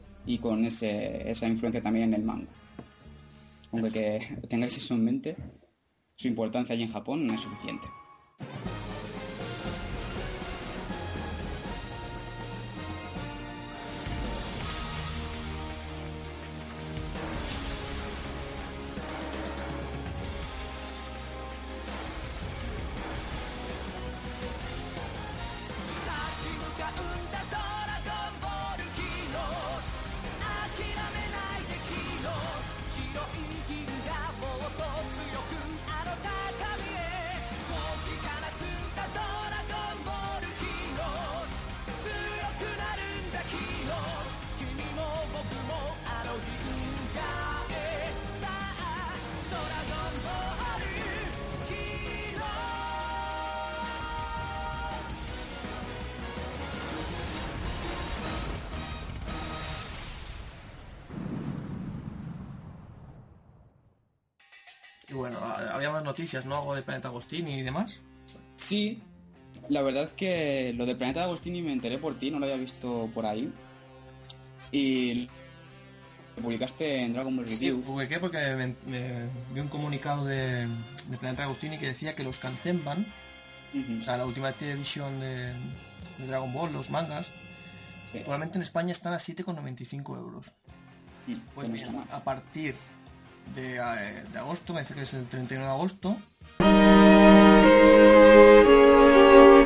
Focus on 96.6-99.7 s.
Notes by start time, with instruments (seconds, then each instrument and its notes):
96.60 cello G3, viola D#4, violin A#4 D#5
97.63 cello G#3, violin C5
98.14 violin G#4
98.64 cello A#3, viola C#4, violin C#5
99.14 violin G4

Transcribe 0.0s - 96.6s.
y con ese, esa influencia también en el manga aunque que tengáis eso en mente, su importancia allí en Japón no es suficiente. Noticias, ¿no? Algo de Planeta Agostini y demás. Sí, la verdad es que lo de Planeta Agostini me enteré por ti, no lo había visto por ahí. Y lo publicaste en Dragon Ball Review. Sí, publiqué porque me, vi un comunicado de, Planeta Agostini que decía que los Kanzenban, o sea, la última edición de, Dragon Ball, los mangas, actualmente en España están a 7,95 euros. Mm, pues bien, a partir eh, de, agosto, me dice que es el 31 de agosto,